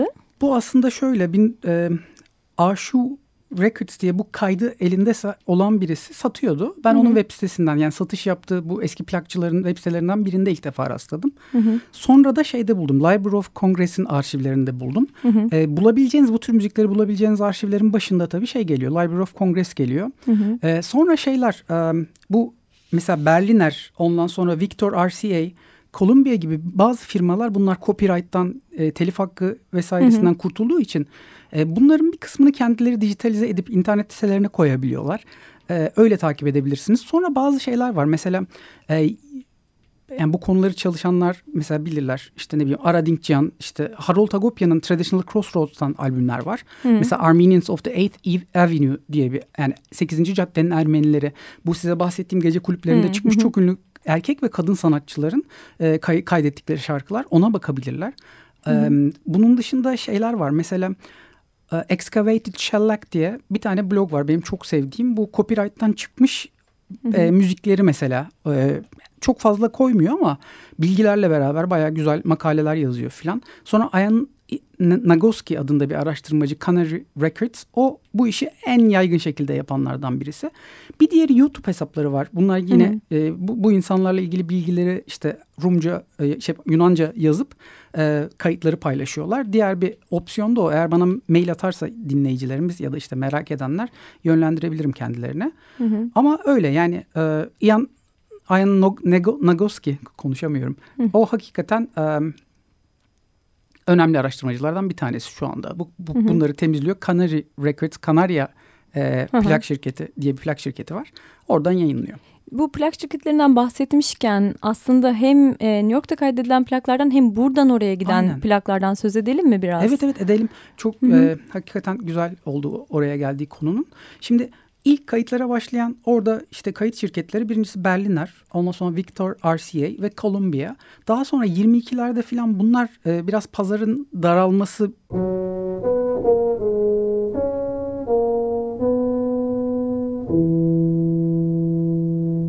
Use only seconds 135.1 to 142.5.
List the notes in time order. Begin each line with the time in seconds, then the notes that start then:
135.12 F#3
135.82 B3
136.24 A#3
136.59 G#3
137.34 C#4
138.06 A#3
138.79 B3
140.29 E3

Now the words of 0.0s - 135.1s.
E, bu aslında şöyle bin, e, Aşu Records diye bu kaydı elinde olan birisi satıyordu. Ben Hı -hı. onun web sitesinden yani satış yaptığı bu eski plakçıların web sitelerinden birinde ilk defa rastladım. Hı -hı. Sonra da şeyde buldum. Library of Congress'in arşivlerinde buldum. Hı -hı. Ee, bulabileceğiniz bu tür müzikleri bulabileceğiniz arşivlerin başında tabii şey geliyor. Library of Congress geliyor. Hı -hı. Ee, sonra şeyler e, bu mesela Berliner ondan sonra Victor RCA Columbia gibi bazı firmalar bunlar copyright'tan, e, telif hakkı vesairesinden hı hı. kurtulduğu için e, bunların bir kısmını kendileri dijitalize edip internet sitelerine koyabiliyorlar. E, öyle takip edebilirsiniz. Sonra bazı şeyler var. Mesela e, yani bu konuları çalışanlar mesela bilirler. İşte ne bileyim Ara Dinkjian, işte Harold Agopyan'ın Traditional Crossroads'tan albümler var. Hı. Mesela Armenians of the Eighth Avenue diye bir yani 8. caddenin Ermenileri. Bu size bahsettiğim gece kulüplerinde Hı. çıkmış Hı. çok ünlü erkek ve kadın sanatçıların e, kay, kaydettikleri şarkılar ona bakabilirler. E, bunun dışında şeyler var mesela Excavated Shellac diye bir tane blog var. Benim çok sevdiğim. Bu copyright'tan çıkmış E, müzikleri mesela. E, çok fazla koymuyor ama bilgilerle beraber bayağı güzel makaleler yazıyor filan. Sonra Ayan Nagoski adında bir araştırmacı Canary Records o bu işi en yaygın şekilde yapanlardan birisi. Bir diğeri YouTube hesapları var. Bunlar yine e, bu, bu insanlarla ilgili bilgileri işte Rumca, e, şey, Yunanca yazıp e, kayıtları paylaşıyorlar. Diğer bir opsiyon da o. Eğer bana mail atarsa dinleyicilerimiz ya da işte merak edenler yönlendirebilirim kendilerine. Hı hı. Ama öyle yani e, Ian Ian Nagoski konuşamıyorum. Hı. O hakikaten... E, önemli araştırmacılardan bir tanesi şu anda. Bu, bu hı hı. bunları temizliyor. Canary Records, Kanarya e, plak şirketi diye bir plak şirketi var. Oradan yayınlıyor. Bu plak şirketlerinden bahsetmişken aslında hem e, New York'ta kaydedilen plaklardan hem buradan oraya giden Aynen. plaklardan söz edelim mi biraz? Evet evet edelim. Çok e, hakikaten güzel oldu oraya geldiği konunun. Şimdi ilk kayıtlara başlayan orada işte kayıt şirketleri birincisi Berliner, ondan sonra Victor RCA ve Columbia. Daha sonra 22'lerde falan bunlar e, biraz pazarın daralması